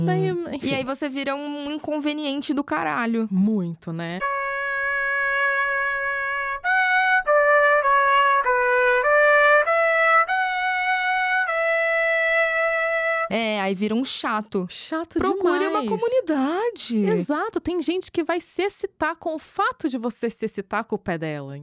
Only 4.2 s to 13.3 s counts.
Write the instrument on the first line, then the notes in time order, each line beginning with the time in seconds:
trumpet
4.20 C#5
6.63 F#5
7.26 D5
7.82 C#5
8.45 B4
9.03 D5
9.65 E5
10.27 F#5
11.47 E5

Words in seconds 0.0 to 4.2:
Daí, E aí você vira um inconveniente do caralho. muito, né?